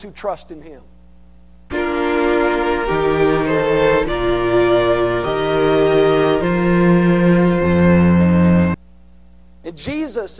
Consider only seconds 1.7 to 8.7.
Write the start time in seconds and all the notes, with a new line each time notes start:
1.70 A#3 D4 F4 A#4
2.86 D#3 D#4 G4
3.46 A4 C5
4.05 A#2 F4 A#4 D5
5.23 D#3 G4 D#5
6.41 F3 F4 C5
7.60 F2 A4
8.18 D#4